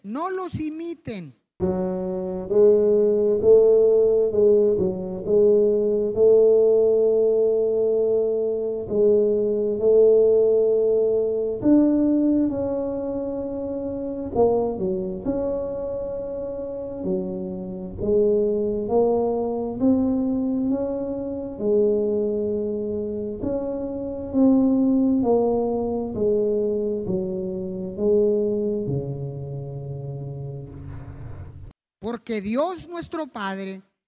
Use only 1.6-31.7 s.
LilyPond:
\new Staff \with { instrumentName = "tuba" } { \time 4/4 \tempo 4 = 66 fis4 gis4 a4 gis8 fis8 | gis4 a2. | gis4 a2 d'4 | cis'2 ais8 fis8 cis'4~ |
cis'4 fis4 gis4 ais4 | c'4 cis'4 gis2 | cis'4 c'4 ais4 gis4 | fis4 gis4 cis2 | }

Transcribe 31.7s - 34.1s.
porque Dios nuestro Padre